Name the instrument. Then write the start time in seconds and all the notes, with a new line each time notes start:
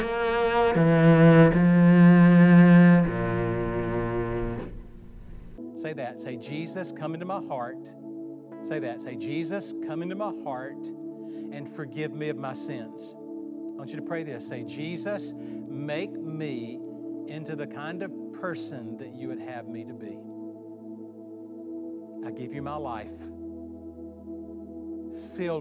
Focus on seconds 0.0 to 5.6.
cello
0.00 A#3
0.75 E3
1.53 F3
3.06 A#2